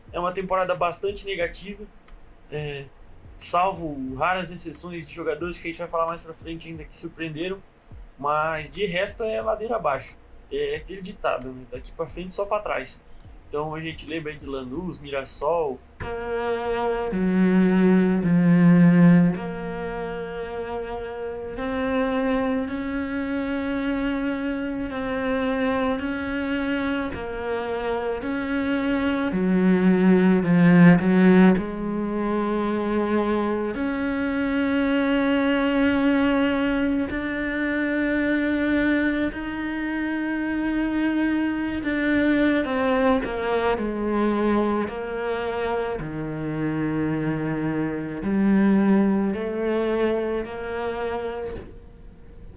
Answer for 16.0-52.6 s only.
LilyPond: \new Staff \with { instrumentName = "cello" } { \time 4/4 \tempo 4 = 54 ais4 fis4 f4 ais4~ | ais4 c'4 cis'2 | c'4 cis'4 ais4 cis'4 | fis4 f8 fis8 gis2 |
cis'2. d'4~ | d'4 dis'2~ dis'16 d'8. | c'8 ais8 gis4 ais4 dis4~ | dis4 g4 a4 ais4 | }